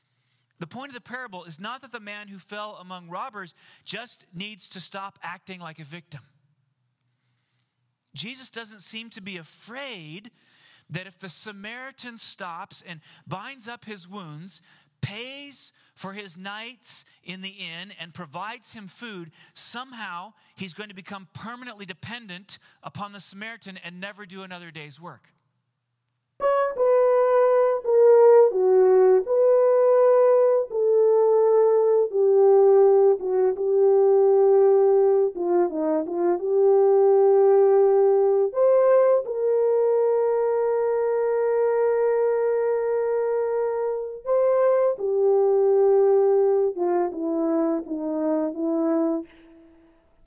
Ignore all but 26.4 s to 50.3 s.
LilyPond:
\new Staff \with { instrumentName = "horn" } { \time 4/4 \tempo 4 = 84 cis''8 b'4. ais'4 fis'4 | b'2 a'2 | g'4. fis'8 g'2~ | g'8 f'8 dis'8 f'8 g'2~ |
g'4 c''4 ais'2~ | ais'1~ | ais'4 c''4 g'2~ | g'8 f'8 e'4 dis'4 e'4 | }